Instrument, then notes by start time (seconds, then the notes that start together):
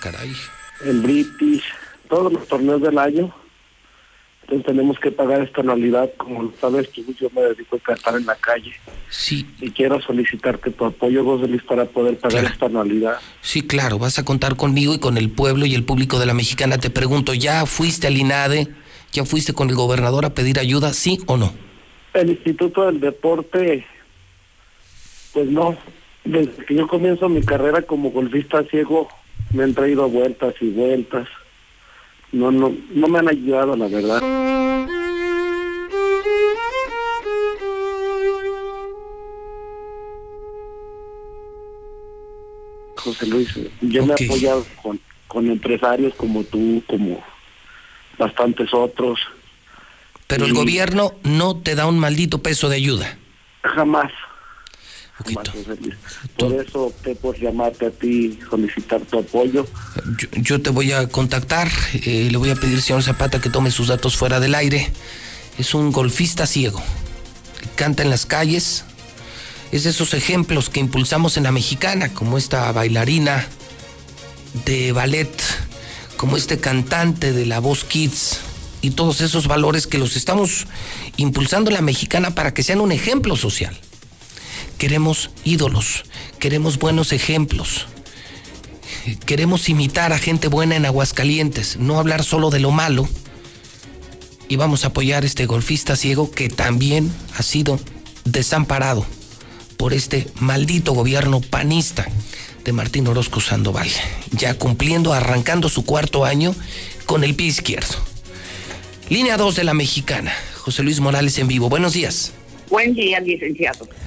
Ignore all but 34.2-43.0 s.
violin
34.20 C4
34.87 F4
35.90 G4
36.23 G#4
36.55 A#4
36.70 C5
36.88 A#4
37.23 G#4
37.59 G4
38.92 G#4